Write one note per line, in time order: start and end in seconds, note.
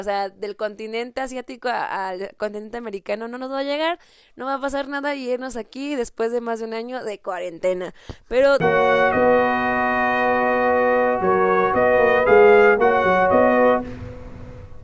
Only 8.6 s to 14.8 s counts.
8.60 9.12 A#3
8.60 12.25 F#4
8.60 9.13 C#5
8.60 9.11 F#5
9.11 11.20 B3
9.11 11.23 B4
9.11 11.20 D#5
11.20 11.72 F#3
11.20 11.73 A#4
11.20 11.74 C#5
11.73 11.98 B3
11.73 12.77 B4
11.73 12.25 D#5
11.98 12.24 A#3
12.25 12.78 G#3
12.25 12.77 G#4
12.25 12.77 F5
12.78 13.04 A#3
12.78 13.84 F#4
12.78 13.54 C#5
12.78 13.30 F#5
13.04 13.30 F#3
13.30 13.83 B3
13.30 13.82 D#5
13.54 13.80 B4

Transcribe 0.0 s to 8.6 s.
sea, del continente asiático al continente americano no nos va a llegar, no va a pasar nada y irnos aquí después de más de un año de cuarentena. Pero